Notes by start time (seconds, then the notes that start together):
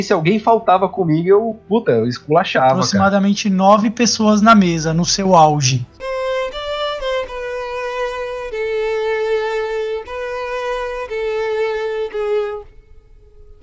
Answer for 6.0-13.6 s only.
6.00 C5
6.52 D5
7.00 C5
7.28 B4
8.51 A4
10.06 B4
11.09 A4
12.11 G#4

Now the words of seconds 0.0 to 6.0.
e se alguém faltava comigo, eu, puta, eu esculachava. Aproximadamente cara. nove pessoas na mesa, no seu auge.